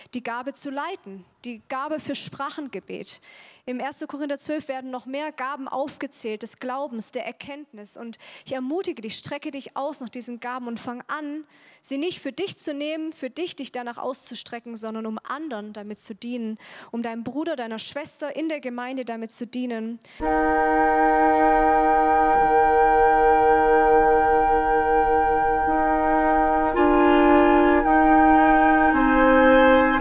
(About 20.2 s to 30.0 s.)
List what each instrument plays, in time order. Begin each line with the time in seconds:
20.20 bassoon D#4, clarinet D#4, oboe A#4, flute G5
22.39 bassoon D#3
25.66 bassoon D#4
26.73 bassoon D4, clarinet F4, flute G#5
27.83 bassoon D#4, clarinet D#4, flute G5
28.91 bassoon C4, oboe C5, flute G#5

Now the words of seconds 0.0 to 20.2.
Die Gabe zu leiten, die Gabe für Sprachengebet. Im 1. Korinther 12 werden noch mehr Gaben aufgezählt, des Glaubens, der Erkenntnis. Und ich ermutige dich, strecke dich aus nach diesen Gaben und fang an, sie nicht für dich zu nehmen, für dich dich danach auszustrecken, sondern um anderen damit zu dienen, um deinem Bruder, deiner Schwester in der Gemeinde damit zu dienen.